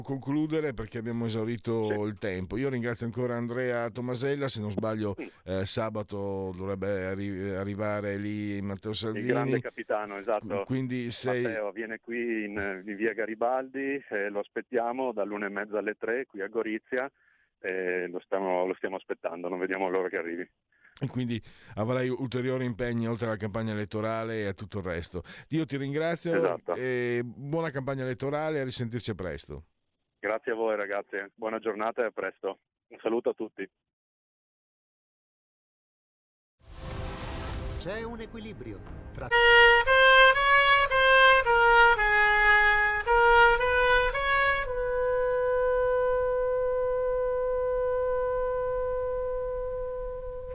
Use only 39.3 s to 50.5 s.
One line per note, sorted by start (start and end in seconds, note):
39.30 39.84 A#4
39.86 40.34 C5
40.34 40.88 C#5
40.89 41.43 C5
41.45 41.96 A#4
41.96 43.04 G#4
43.06 43.58 A#4
43.58 44.12 B4
44.13 44.66 C#5
44.66 50.54 B4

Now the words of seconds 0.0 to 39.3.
concludere perché abbiamo esaurito sì. il tempo. Io ringrazio ancora Andrea Tomasella, se non sbaglio eh, sabato dovrebbe arri- arrivare lì Matteo Salvini. Il grande capitano, esatto. Quindi sei... Matteo viene qui in, in via Garibaldi, eh, lo aspettiamo dall'una e mezza alle tre qui a Gorizia, lo stiamo, lo stiamo aspettando, non vediamo l'ora che arrivi e quindi avrai ulteriori impegni oltre alla campagna elettorale e a tutto il resto. Io ti ringrazio esatto. e buona campagna elettorale e a risentirci presto. Grazie a voi ragazzi, buona giornata e a presto. Un saluto a tutti. C'è un equilibrio tra